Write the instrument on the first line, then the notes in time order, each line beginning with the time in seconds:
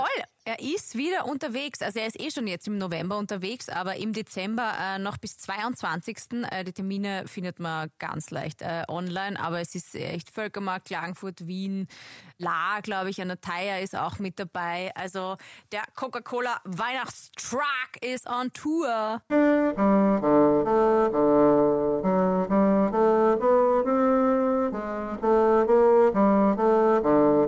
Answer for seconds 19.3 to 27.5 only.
bassoon
19.30 D4
19.76 G3
20.20 D3
20.64 A3
21.12 D3
22.02 F#3
22.48 G3
22.91 A3
23.39 B3
23.83 C4
24.71 G#3
25.21 A3
25.66 A#3
26.13 G3
26.56 A3
27.02 D3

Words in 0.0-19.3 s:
Voll, er ist wieder unterwegs. Also er ist eh schon jetzt im November unterwegs, aber im Dezember äh, noch bis 22. Äh, die Termine findet man ganz leicht äh, online, aber es ist echt Völkermarkt, Klagenfurt, Wien, La, glaube ich, an der Theier ist auch mit dabei. Also der Coca-Cola Weihnachtstruck ist on Tour.